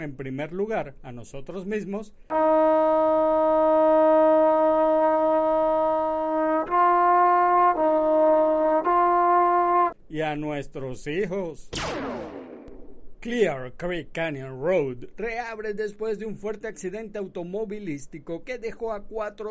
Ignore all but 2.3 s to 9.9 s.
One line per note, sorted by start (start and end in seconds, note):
2.30 6.66 D#4
6.67 7.75 F4
7.75 8.84 D#4
8.84 9.93 F4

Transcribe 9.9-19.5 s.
y a nuestros hijos. Clear Creek Canyon Road reabre después de un fuerte accidente automovilístico que dejó a cuatro